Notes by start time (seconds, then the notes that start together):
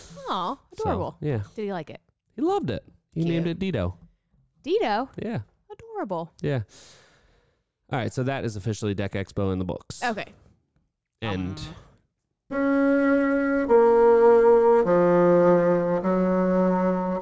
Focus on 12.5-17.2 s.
12.50 C#4
13.68 A#3
14.84 F3
16.02 F#3